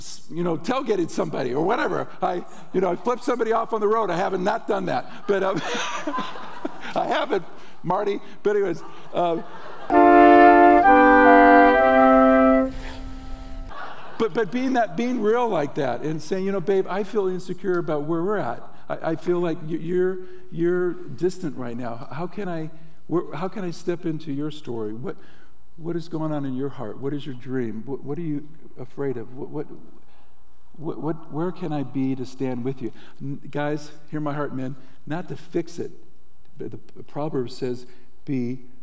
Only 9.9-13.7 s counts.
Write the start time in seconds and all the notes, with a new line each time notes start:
9.90 D4 F4 A4 F5
10.81 B3 D4 G4 G5
11.25 F5
11.72 C4 E5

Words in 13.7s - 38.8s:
but but being that, being real like that, and saying, you know, babe, I feel insecure about where we're at. I, I feel like you're you're distant right now. How can I, how can I step into your story? What what is going on in your heart? What is your dream? What, what are you afraid of? What, what what, what, where can I be to stand with you? N- guys, hear my heart, men, not to fix it. But the proverb says, be